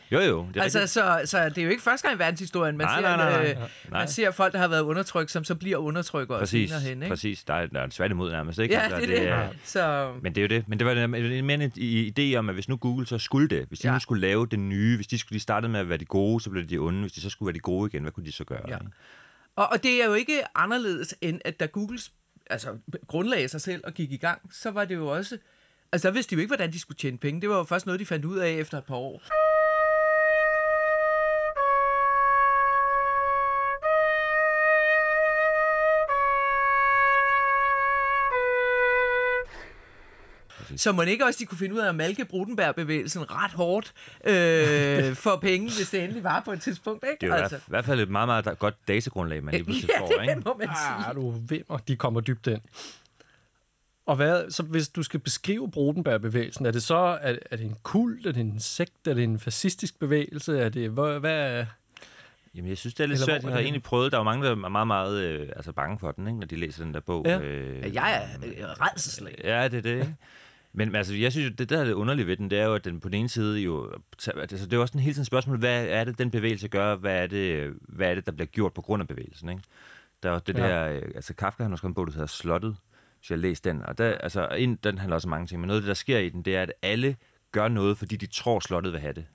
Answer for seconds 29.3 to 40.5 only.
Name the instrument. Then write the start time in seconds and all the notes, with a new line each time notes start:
trumpet
29.30 D#5
31.55 C#5
33.82 D#5
36.08 C#5
38.31 B4